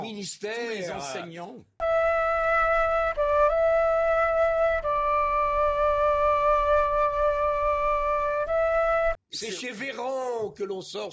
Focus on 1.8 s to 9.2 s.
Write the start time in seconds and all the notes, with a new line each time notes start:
1.80 E5
3.16 D5
3.48 E5
4.82 D5
8.46 E5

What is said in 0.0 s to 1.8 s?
au ministère. les enseignants.